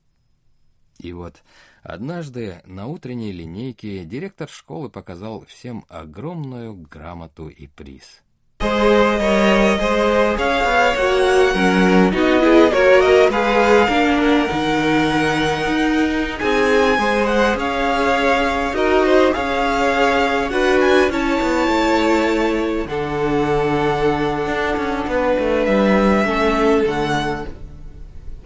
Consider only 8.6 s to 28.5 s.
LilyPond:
<<
  \new Staff \with { instrumentName = "violin" } { \time 4/4 \tempo 4 = 102 dis''2. f''4 | fis''2 dis''4 cis''8 dis''8 | f''4. fis''2~ fis''8~ | fis''4~ fis''16 gis''4. fis''8 f''8.~ |
f''4~ f''16 dis''4 f''4.~ f''16~ | f''16 fis''8 gis''8 a''2~ a''8.~ | a''16 fis''2.~ fis''8.~ | fis''4 e''2 fis''4 | }
  \new Staff \with { instrumentName = "violin" } { \time 4/4 c''4 cis''4 c''4 cis''4~ | cis''4 ais'4 fis'8 gis'8 ais'4 | b'4 ais'2.~ | ais'4~ ais'16 gis'4 c''4 cis''8.~ |
cis''4~ cis''16 ais'8 c''8 cis''4.~ cis''16~ | cis''16 b'4 cis''2~ cis''8.~ | cis''16 a'2.~ a'8. | b'2 a'2 | }
  \new Staff \with { instrumentName = "viola" } { \time 4/4 gis'4 ais'4 gis'2 | fis'4 cis'4 dis'8 e'8 fis'4 | gis'4 d'4 dis'2~ | dis'2~ dis'16 gis'4.~ gis'16~ |
gis'4~ gis'16 fis'4 gis'4.~ gis'16~ | gis'16 fis'4 e'2~ e'8.~ | e'16 d'2.~ d'8.~ | d'2 cis'4 a4 | }
  \new Staff \with { instrumentName = "cello" } { \time 4/4 gis4 g4 gis4 cis'8 b8 | ais4 fis4 b4 ais4 | gis4 ais4 dis2 | dis'4~ dis'16 c'4 gis4 cis'8.~ |
cis'4~ cis'16 dis'4 cis'4.~ cis'16~ | cis'16 d'4 cis'8 b8 a4.~ a16~ | a16 d2~ d8. d'8 cis'8 | b8 a8 g4 a4 d4 | }
>>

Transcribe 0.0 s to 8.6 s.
И вот однажды на утренней линейке директор школы показал всем огромную грамоту и приз.